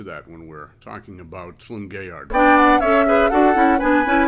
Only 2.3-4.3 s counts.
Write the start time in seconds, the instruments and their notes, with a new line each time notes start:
2.30 bassoon B3, clarinet D4, oboe D5, flute G5
2.56 flute F#5
2.80 bassoon C#4, clarinet A4, oboe C#5, flute E5
3.06 clarinet G#4, oboe B4
3.29 bassoon D4, clarinet F#4, oboe A4, flute F#5
3.53 bassoon C#4, clarinet E4
3.78 bassoon B3, clarinet D4, oboe B4, flute G#5
4.06 bassoon C#4, clarinet E4